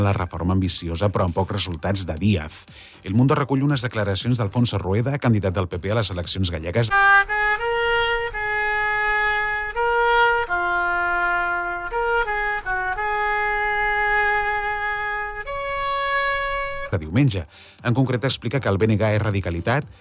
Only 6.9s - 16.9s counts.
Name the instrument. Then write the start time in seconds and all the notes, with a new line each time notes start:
oboe
6.90 G4
7.28 G#4
7.59 A#4
8.33 G#4
9.74 A#4
10.47 F4
11.91 A#4
12.25 G#4
12.65 F#4
12.96 G#4
15.45 C#5